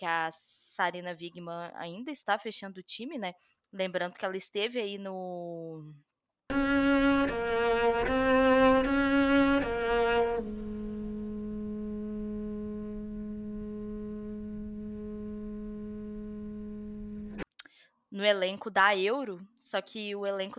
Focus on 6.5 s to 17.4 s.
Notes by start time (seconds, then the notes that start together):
6.50 C#4
7.28 A#3
8.07 C4
8.84 C#4
9.62 A#3
10.39 G#3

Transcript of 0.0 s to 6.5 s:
a Sarina Wigman ainda está fechando o time, né? Lembrando que ela esteve aí no